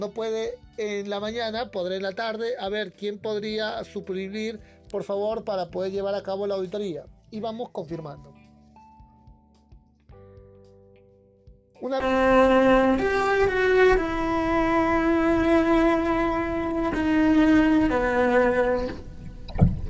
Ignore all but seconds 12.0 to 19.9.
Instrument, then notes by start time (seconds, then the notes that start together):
cello
12.00 C4
12.98 G4
13.48 F#4
13.97 E4
16.93 D#4
17.90 B3